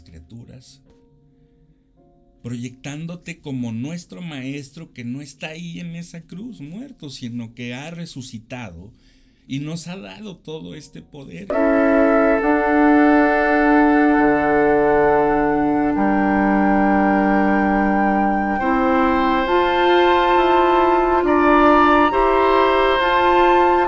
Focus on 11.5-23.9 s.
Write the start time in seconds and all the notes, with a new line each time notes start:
11.50 C#4 E4 A4 E5
12.40 D4 F#5
14.17 D3
15.94 G3 A#4 G5
18.58 C4 E4 C5
19.46 F4 A5
20.36 E4
21.22 D4 D5 A#5
22.10 E4 G4 C5
22.99 F4 A5